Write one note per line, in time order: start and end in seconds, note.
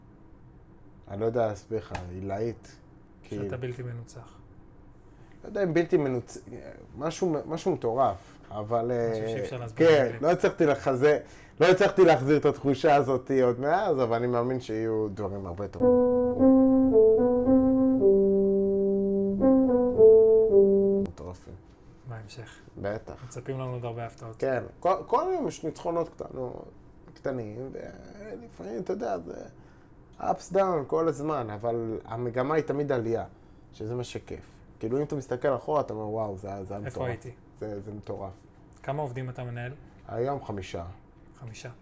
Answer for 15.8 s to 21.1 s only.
15.80 16.36 B3
16.38 16.91 C4
16.91 17.17 A3
17.17 17.45 B3
17.45 17.99 C4
17.99 19.38 G3
19.40 19.66 C4
19.66 19.94 B3
19.96 20.50 A3
20.50 21.05 G3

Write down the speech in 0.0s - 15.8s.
אני לא יודע להסביר לך, עילאית. שאתה בלתי מנוצח. לא יודע אם בלתי מנוצ... משהו, משהו מטורף, אבל... משהו אה, שאי אפשר להסביר כן. לא הצלחתי לחזר, לא הצלחתי להחזיר את התחושה הזאת עוד מאז, אבל אני מאמין שיהיו דברים הרבה יותר